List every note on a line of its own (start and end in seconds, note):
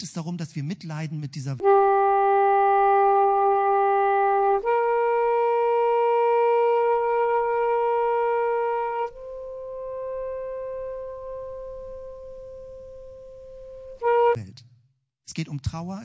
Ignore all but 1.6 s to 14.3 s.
1.60 4.60 G4
4.62 9.10 A#4
9.10 13.97 C5
14.01 14.35 A#4